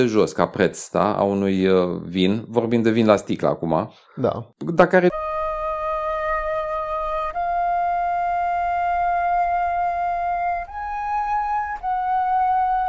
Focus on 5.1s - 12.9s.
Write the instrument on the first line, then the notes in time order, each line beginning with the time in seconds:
flute
5.10 D#5
7.33 F5
10.67 G#5
11.80 F#5